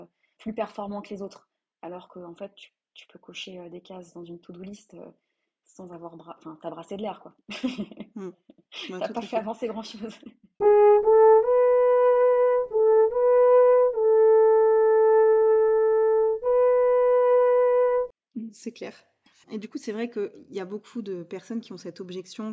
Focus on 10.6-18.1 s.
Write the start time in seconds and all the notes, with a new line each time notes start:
10.60 G#4
11.03 A4
11.43 B4
12.71 A4
13.11 B4
13.93 A4
16.41 B4